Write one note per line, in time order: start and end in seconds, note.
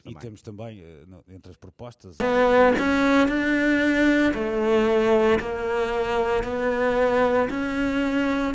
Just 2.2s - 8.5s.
2.20 2.73 B3
2.78 3.27 C#4
3.27 4.32 D4
4.33 5.39 A3
5.39 6.43 A#3
6.43 7.48 B3
7.50 8.54 C#4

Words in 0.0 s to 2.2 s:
E também. temos também, eh, entre as propostas,